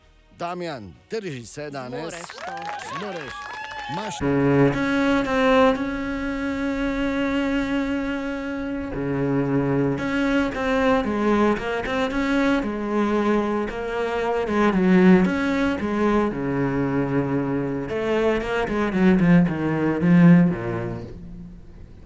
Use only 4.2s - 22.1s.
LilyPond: \new Staff \with { instrumentName = "cello" } { \time 4/4 \tempo 4 = 114 cis4 cis'4 c'4 cis'4~ | cis'1~ | cis'4 cis2 cis'4 | c'4 gis4 ais8 c'8 cis'4 |
gis2 ais4. gis8 | fis4 cis'4 gis4 cis4~ | cis2 a4 ais8 gis8 | fis8 f8 dis4 f4 ais,4 | }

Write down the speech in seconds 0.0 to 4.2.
Damjan, drži se danes. Zmoreš to. Zmoreš, imaš